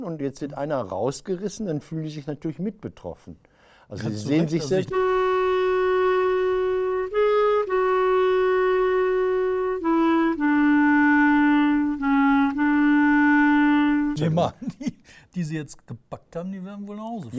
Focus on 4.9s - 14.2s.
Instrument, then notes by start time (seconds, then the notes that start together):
clarinet
4.90 F#4
7.10 G#4
7.66 F#4
9.80 E4
10.36 D4
11.98 C#4
12.54 D4